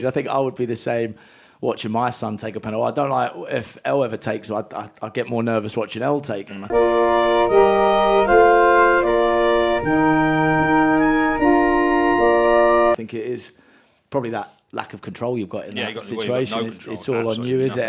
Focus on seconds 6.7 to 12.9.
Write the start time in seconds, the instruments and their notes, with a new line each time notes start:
6.70 tuba A#3, saxophone F4, flute A#4, clarinet D5
7.48 tuba G3, saxophone G4, clarinet D#5
8.23 tuba A3, saxophone F4, flute C5, clarinet F5
9.02 tuba A#3, flute A#4, clarinet D5
9.82 tuba D#3, saxophone D#4, clarinet G5
10.59 tuba D#4
10.98 clarinet G#5
11.39 tuba D4, saxophone F4, clarinet A#5
12.18 tuba A#3, flute D5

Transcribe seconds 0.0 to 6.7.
I think I would be the same watching my son take a penalty. I don't like if El ever takes. I, I, I get more nervous watching El take, and I mm.